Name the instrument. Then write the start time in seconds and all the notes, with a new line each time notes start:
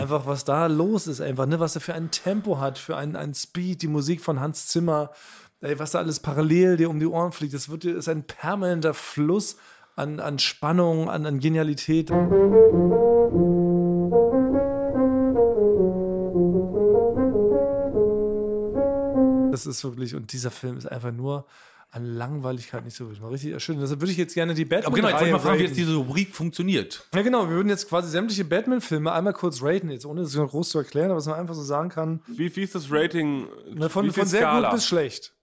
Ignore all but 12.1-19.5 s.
tuba
12.10 F3
12.30 G3
12.50 A3
12.71 F3
12.90 A#3
13.33 F3
14.11 A#3
14.31 C4
14.52 C#4
14.94 C4
15.34 A#3
15.54 G#3
15.76 F#3
16.33 F3
16.52 F#3
16.74 G#3
16.93 A#3
17.16 C4
17.32 G#3
17.51 C#4
17.93 G#3
18.74 C#4
19.14 C4